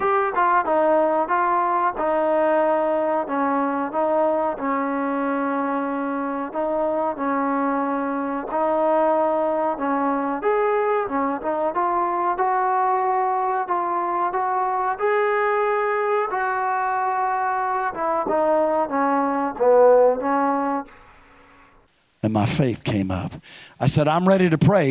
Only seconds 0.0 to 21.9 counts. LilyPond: \new Staff \with { instrumentName = "trombone" } { \time 4/4 \tempo 4 = 92 g'8 f'8 dis'4 f'4 dis'4~ | dis'4 cis'4 dis'4 cis'4~ | cis'2 dis'4 cis'4~ | cis'4 dis'2 cis'4 |
gis'4 cis'8 dis'8 f'4 fis'4~ | fis'4 f'4 fis'4 gis'4~ | gis'4 fis'2~ fis'8 e'8 | dis'4 cis'4 b4 cis'4 | }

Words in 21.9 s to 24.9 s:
And my faith came up. I said, I'm ready to pray.